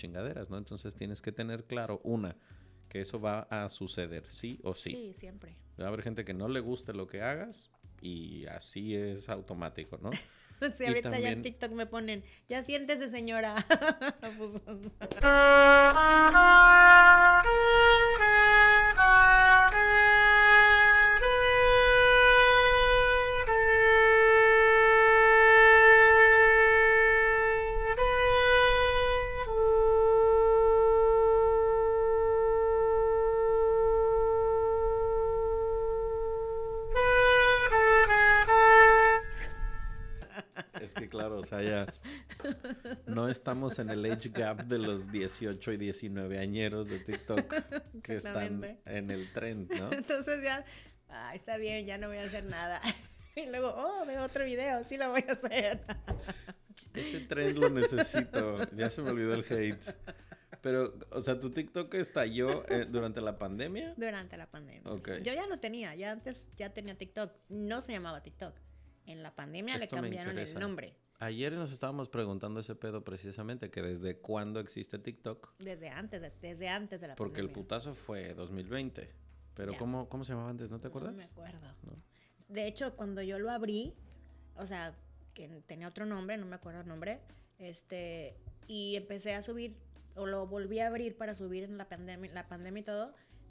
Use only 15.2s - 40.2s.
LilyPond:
\new Staff \with { instrumentName = "oboe" } { \time 4/4 \tempo 4 = 80 cis'4 dis'8 f'4. ais'4 | gis'4 fis'4 gis'2 | b'2. a'4~ | a'1~ |
a'4 b'2 a'4~ | a'1~ | a'1~ | a'4 b'4 a'8 gis'8 a'4 | }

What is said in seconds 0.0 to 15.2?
chingaderas, ¿no? Entonces tienes que tener claro, una, que eso va a suceder, sí o sí. Sí, siempre. Va a haber gente que no le guste lo que hagas y así es automático, ¿no? sí, ahorita ya en TikTok me ponen, ya siéntese señora. Pues,